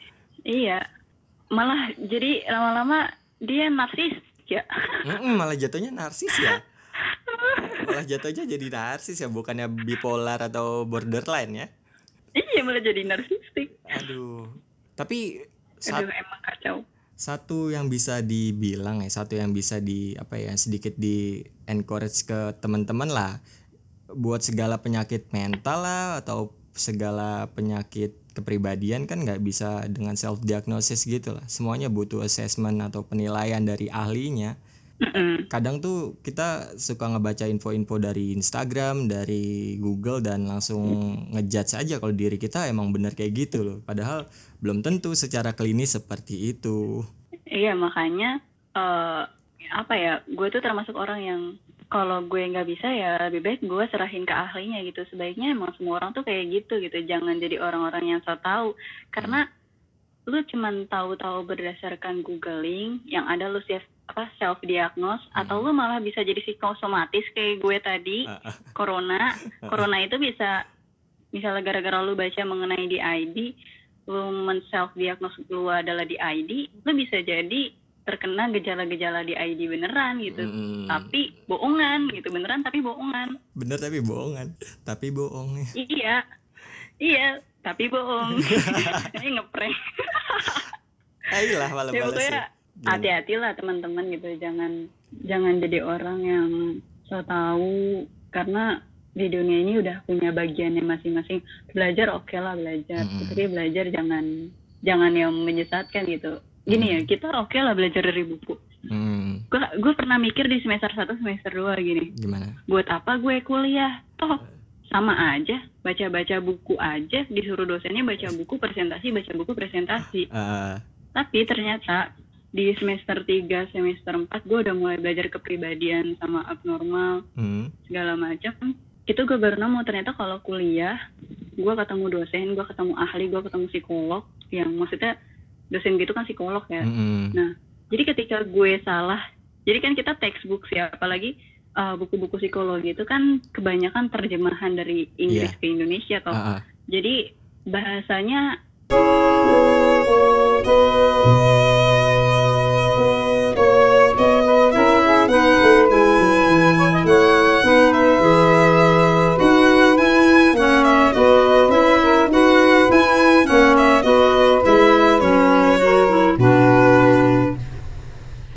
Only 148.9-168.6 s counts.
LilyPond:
<<
  \new Staff \with { instrumentName = "violin" } { \time 4/4 \tempo 4 = 103 cis''2. dis''4~ | dis''1 | cis''4 dis''4 e''4 fis''4 | gis''2 fis''4. e''8~ |
e''2 fis''4 gis''4 | fis''8 e''8 dis''4 e''4 fis''4 | gis''4 fis''8 e''8 dis''4 e''4 | cis''2 b'2 | }
  \new Staff \with { instrumentName = "saxophone" } { \time 4/4 gis'2 cis''4 b'4~ | b'1 | cis''4. b'8 ais'8 gis'8 b'4~ | b'4. cis''16 dis''16 cis''4 b'4~ |
b'1 | cis''4 b'4. ais'8 b'4~ | b'4 cis''4 b'2~ | b'4 ais'4 fis'2 | }
  \new Staff \with { instrumentName = "clarinet" } { \time 4/4 e'2 fis'2~ | fis'1~ | fis'2 e'4 dis'4 | e'2. dis'4 |
gis'2 fis'4 e'4 | cis'4 fis'4 e'4 fis'4 | e'4 cis'4 fis'4 e'4 | cis'4 fis'8 e'8 d'2 | }
  \new Staff \with { instrumentName = "tuba" } { \time 4/4 cis'4 b4 ais4 b4 | b,2. b4 | ais4 b4 cis'4 b8 a8 | gis8 fis8 e4 a4 b4 |
e2 dis'4 e'4 | ais4 b4 cis'4 dis'4 | e'4 ais4 b4 gis4 | fis2 b,2 | }
>>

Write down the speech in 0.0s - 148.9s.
Iya. Malah jadi lama-lama dia narsis ya. Mm-mm, malah jatuhnya narsis ya malah jatuhnya jadi narsis ya bukannya bipolar atau borderline ya iya malah jadi narsistik. aduh tapi sat- Aduh emang kacau. satu yang bisa dibilang ya satu yang bisa di apa ya sedikit di encourage ke teman-teman lah buat segala penyakit mental lah atau segala penyakit kepribadian kan nggak bisa dengan self diagnosis gitu lah semuanya butuh assessment atau penilaian dari ahlinya Mm-mm. kadang tuh kita suka ngebaca info-info dari Instagram, dari Google dan langsung ngejudge aja kalau diri kita emang bener kayak gitu loh. Padahal belum tentu secara klinis seperti itu. Iya makanya eh apa ya gue tuh termasuk orang yang kalau gue nggak bisa ya lebih baik gue serahin ke ahlinya gitu sebaiknya emang semua orang tuh kayak gitu gitu jangan jadi orang-orang yang so tahu karena lu cuman tahu-tahu berdasarkan googling yang ada lu self apa self diagnose atau lu malah bisa jadi psikosomatis kayak gue tadi Ah, ah. corona corona itu bisa misalnya gara-gara lu baca mengenai di ID lu men self diagnose lu adalah di ID lu bisa jadi terkena gejala-gejala di ID beneran gitu Mm-mm. tapi bohongan gitu beneran tapi bohongan Bener tapi bohongan. Tapi bohong. iya iya tapi bohong ini ngeprank Ayolah ya pokoknya ya. Hati-hatilah teman-teman gitu jangan jangan jadi orang yang so tahu karena di dunia ini udah punya bagiannya masing-masing. Belajar oke lah belajar. Mm-mm. tapi belajar jangan jangan yang menyesatkan gitu. Gini ya kita oke lah belajar dari buku. Hmm, gue gue pernah mikir di semester 1 semester 2 gini. Gimana? buat apa gue kuliah? Toh sama aja. Baca-baca buku aja. Disuruh dosennya baca buku presentasi baca buku presentasi. Eh, tapi ternyata di semester 3, semester 4 gue udah mulai belajar kepribadian sama abnormal hmm, segala macam. Itu gue baru nemu ternyata kalau kuliah gue ketemu dosen, gue ketemu ahli, gue ketemu psikolog yang maksudnya dosen gitu kan psikolog ya. mm-mm. Nah, jadi ketika gue salah, jadi kan kita textbook ya, apalagi uh, buku-buku psikologi itu kan kebanyakan terjemahan dari Inggris Iya. ke Indonesia toh. Ah. Jadi bahasanya